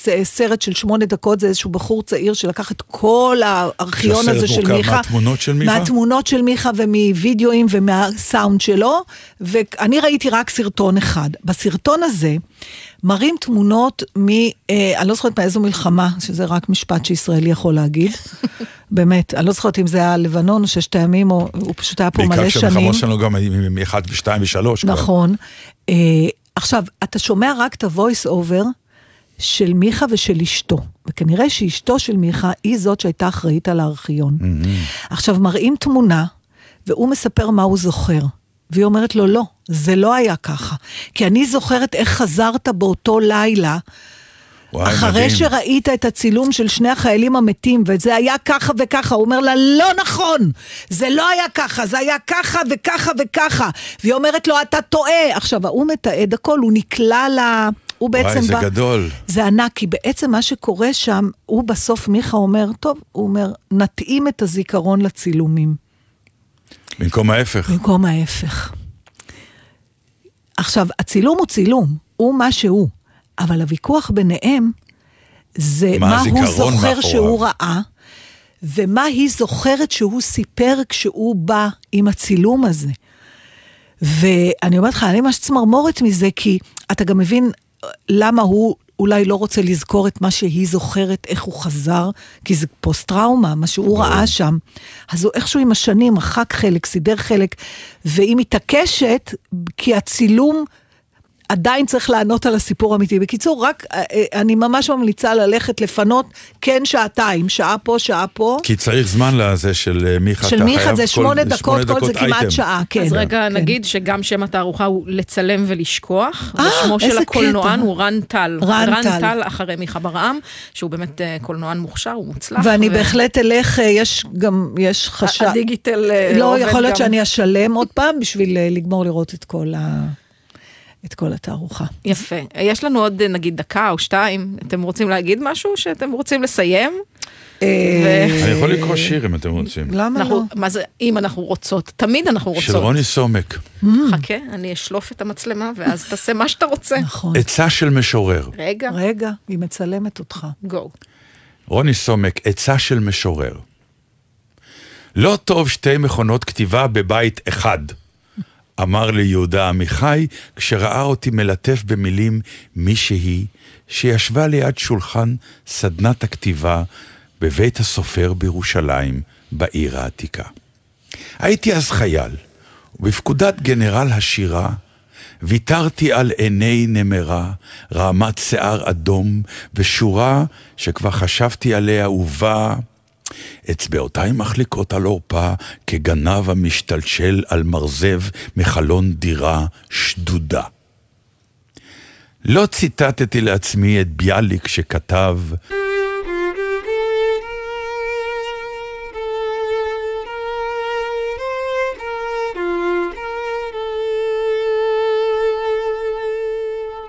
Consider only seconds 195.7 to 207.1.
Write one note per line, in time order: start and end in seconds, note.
195.70 196.23 G4
196.26 196.54 F4
196.55 196.84 G4
196.85 197.41 A4
197.41 199.12 A#4
199.13 200.25 A4
200.25 201.38 A#4
201.38 201.95 C5
201.99 202.55 A#4
202.55 203.12 F4
203.15 203.72 A#4
203.72 207.09 A4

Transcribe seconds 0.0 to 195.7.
סרט של שמונה דקות, זה איזשהו בחור צעיר שלקח את כל הארכיון שהסרט הזה של מיכה. מהתמונות של מיכה? מהתמונות של מיכה ומווידאוים ומהסאונד שלו, ואני ראיתי רק סרטון אחד. בסרטון הזה מראים תמונות מ... אה, אני לא זוכרת מאיזו מלחמה, שזה רק משפט שישראלי יכול להגיד. באמת, אני לא זוכרת אם זה היה לבנון או ששת הימים, או הוא פשוט היה פה מלא בעיקר שנים. שהמלחמות שלנו גם עם 1 ו-2 ו-3. נכון. אה, עכשיו, אתה שומע רק את ה-voice over של מיכה ושל אשתו, וכנראה שאשתו של מיכה היא זאת שהייתה אחראית על הארכיון. עכשיו, מראים תמונה, והוא מספר מה הוא זוכר. והיא אומרת לו, לא, זה לא היה ככה. כי אני זוכרת איך חזרת באותו לילה, וואי, אחרי מדהים. שראית את הצילום של שני החיילים המתים, וזה היה ככה וככה, הוא אומר לה, לא נכון, זה לא היה ככה, זה היה ככה וככה וככה. והיא אומרת לו, אתה טועה. עכשיו, ההוא מתעד הכל, הוא נקלע ל... הוא בעצם וואי, זה בא... גדול. זה ענק, כי בעצם מה שקורה שם, הוא בסוף, מיכה אומר, טוב, הוא אומר, נתאים את הזיכרון לצילומים. במקום ההפך. במקום ההפך. עכשיו, הצילום הוא צילום, הוא מה שהוא, אבל הוויכוח ביניהם זה מה מה, הוא זוכר מאחוריו. שהוא ראה, ומה היא זוכרת שהוא סיפר כשהוא בא עם הצילום הזה. ואני אומרת לך, אני ממש צמרמורת מזה, כי אתה גם מבין למה הוא אולי לא רוצה לזכור את מה שהיא זוכרת, איך הוא חזר, כי זה פוסט-טראומה, מה שהוא ראה שם. אז הוא איכשהו עם השנים מחק חלק, סידר חלק, והיא מתעקשת, כי הצילום... עדיין צריך לענות על הסיפור האמיתי. בקיצור, רק אה, אה, אני ממש ממליצה ללכת לפנות כן שעתיים, שעה פה, שעה פה. כי צריך זמן לזה של אה, מיכה, של מיכה זה כל- שמונה דקות, כל זה כמעט אייטם. שעה, כן. אז רגע כן. נגיד שגם שם התערוכה הוא לצלם ולשכוח, אה, ושמו של הקולנוען. הוא רן טל. רן טל. טל אחרי מיכה ברעם, שהוא באמת קולנוען מוכשר, הוא מוצלח. ואני ו- בהחלט אלך, יש גם, יש חשד. הדיגיטל לא, עובד יכול להיות גם. שאני אשלם עוד פעם בשביל לגמור לראות את כל ה... את כל התערוכה. יפה. יש לנו עוד נגיד דקה או שתיים, אתם רוצים להגיד משהו שאתם רוצים לסיים? אה, אני יכול לקרוא שיר אם אתם רוצים. למה לא? אנחנו, מה זה, אם אנחנו רוצות, תמיד אנחנו רוצות. של רוני סומק. חכה, אני אשלוף את המצלמה ואז תעשה מה שאתה רוצה. נכון. עצה של משורר. רגע, רגע, היא מצלמת אותך. גו. רוני סומק, עצה של משורר. לא טוב שתי מכונות כתיבה בבית אחד, אמר לי יהודה עמיחי כשראה אותי מלטף במילים מישהי שישבה ליד שולחן סדנת הכתיבה בבית הסופר בירושלים, בעיר העתיקה. הייתי אז חייל, ובפקודת גנרל השירה ויתרתי על עיני נמרה, רעמת שיער אדום, ושורה שכבר חשבתי עליה ובה, אצבעותיי מחליקות על עורפה, כגנב המשתלשל על מרזב מחלון דירה שדודה. לא ציטטתי לעצמי את ביאליק שכתב,